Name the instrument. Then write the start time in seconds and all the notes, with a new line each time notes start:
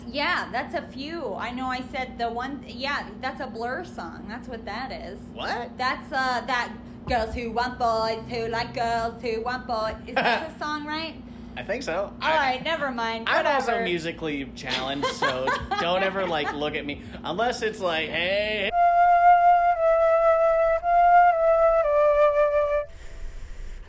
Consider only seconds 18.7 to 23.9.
flute
18.70 F5
19.74 E5
20.81 F5
21.31 E5
21.83 D5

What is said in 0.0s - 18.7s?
yeah. That's a few. I know. I said the one. Yeah, that's a Blur song. That's what that is. What? That's uh that girls who want boys who like girls who want boys. Is that a song right? I think so. All right, never mind. I'm also musically challenged, so don't ever like look at me unless it's like, hey,